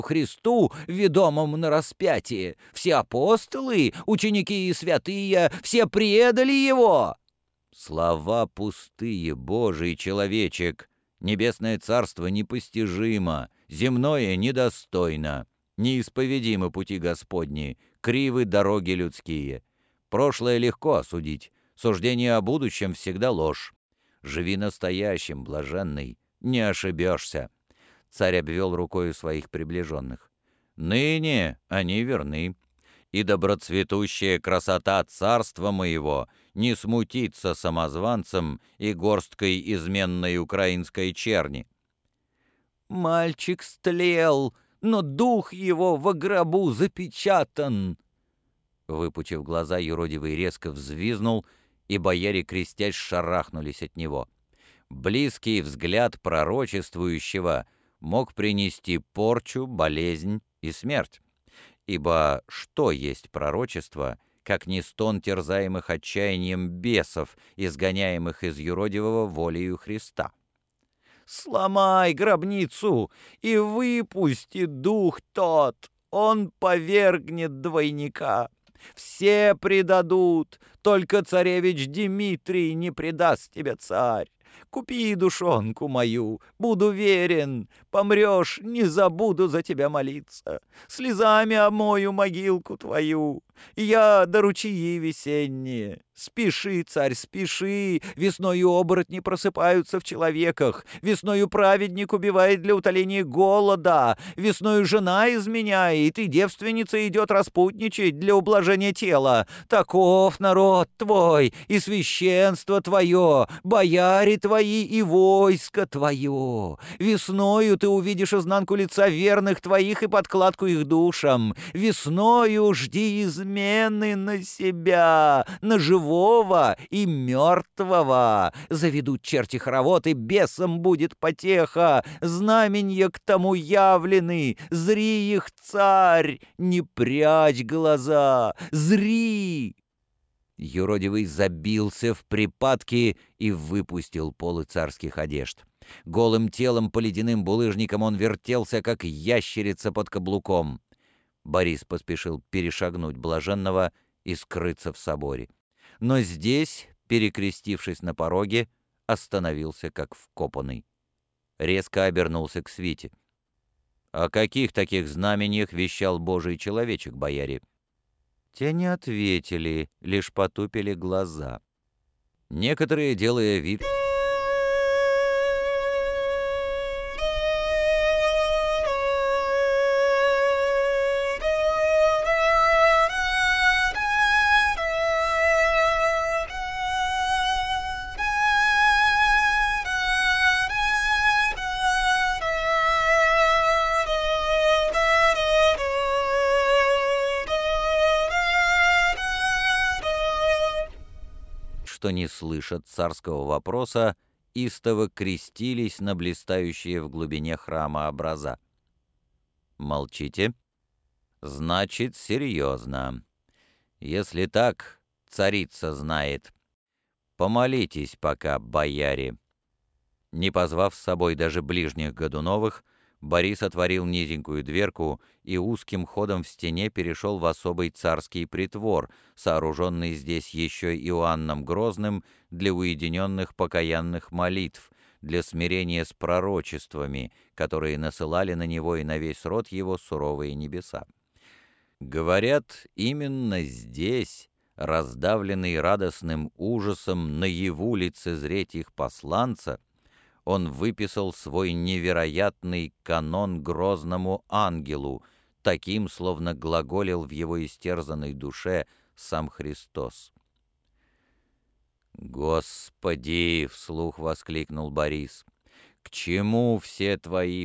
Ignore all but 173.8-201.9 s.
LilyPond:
\new Staff \with { instrumentName = "violin" } { \time 4/4 \tempo 4 = 71 cis''1 | dis''2 cis''2~ | cis''4 dis''4 e''4 fis''4 | gis''4 e''2 fis''4~ |
fis''4 gis''2 fis''4 | gis''4 fis''4 e''2 | dis''4 e''8 dis''8 cis''2 | dis''4 f''4 fis''4 dis''4 | }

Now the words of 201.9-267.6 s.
что не слышат царского вопроса, истово крестились на блистающие в глубине храма образа. «Молчите?» «Значит, серьезно. Если так, царица знает. Помолитесь пока, бояре». Не позвав с собой даже ближних Годуновых, Борис отворил низенькую дверку и узким ходом в стене перешел в особый царский притвор, сооруженный здесь еще Иоанном Грозным для уединенных покаянных молитв, для смирения с пророчествами, которые насылали на него и на весь род его суровые небеса. Говорят, именно здесь, раздавленный радостным ужасом наяву лицезреть их посланца, он выписал свой невероятный канон грозному ангелу, таким, словно глаголил в его истерзанной душе сам Христос. «Господи!»— вслух воскликнул Борис. «К чему все твои